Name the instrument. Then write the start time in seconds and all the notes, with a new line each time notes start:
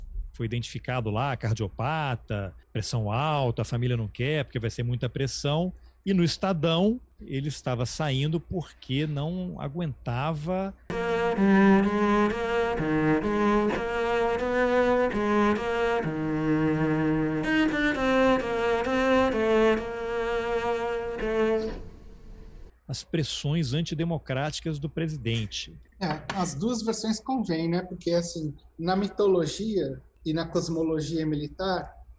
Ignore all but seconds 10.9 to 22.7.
cello
10.90 A#3
11.36 G3
11.84 G#3
12.30 A#3
12.79 D#3
13.22 G#3
13.76 A#3
14.39 B3
15.13 G#3
15.56 A#3
16.04 D#3
17.44 D#4
17.71 D4
17.95 C4
18.40 A#3
18.85 C4
19.32 A3
19.77 A#3
21.20 A3